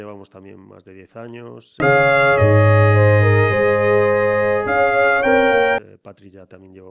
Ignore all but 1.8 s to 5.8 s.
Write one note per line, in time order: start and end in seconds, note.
1.80 2.37 C#3
1.80 5.23 G#4
1.80 2.95 C#5
1.80 2.37 F5
2.37 3.50 G#2
2.37 4.66 D#5
2.95 3.22 C5
3.22 3.50 A#4
3.50 4.65 G#3
3.50 4.64 C5
4.66 5.23 C#4
4.66 5.78 C#5
4.66 5.22 F5
5.22 5.50 C4
5.22 5.78 A#4
5.22 5.78 G5
5.50 5.78 A#3